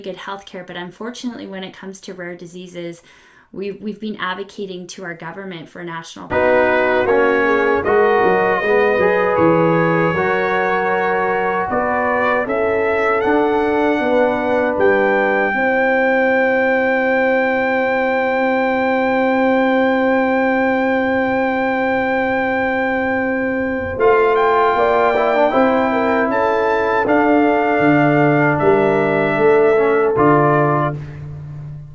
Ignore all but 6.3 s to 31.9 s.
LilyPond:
<<
  \new Staff \with { instrumentName = "trumpet" } { \time 4/4 \tempo 4 = 78 b'4 cis''4 dis''2 | cis''2. d''4 | e''4 fis''2 g''4~ | g''1~ |
g''1~ | g''2. f''8 g''8~ | g''2 a''4 f''4~ | f''4 e''2 d''4 | }
  \new Staff \with { instrumentName = "horn" } { \time 4/4 fis'4. gis'8 ais'4 b'4~ | b'4 ais'2 b'4 | a'2 b'2 | c''1~ |
c''1~ | c''1 | d''4 c''8 ais'8 a'2~ | a'4 ais'4 a'2 | }
  \new Staff \with { instrumentName = "trombone" } { \time 4/4 dis'4 cis'4 fis'4 b8 gis'8~ | gis'4 fis'2. | e'4 d'2. | e'1~ |
e'1~ | e'2. f'4~ | f'8 e'16 d'16 e'2 d'4~ | d'2~ d'8 cis'8 f'4 | }
  \new Staff \with { instrumentName = "tuba" } { \time 4/4 b4 ais4 gis8 fis8 gis8 fis8 | e4 fis2 b4 | cis'4 d'4 b4 g4 | c'1~ |
c'1~ | c'2. a4 | ais4 c'4 cis'4 d'4 | d4 g4 a4 d4 | }
>>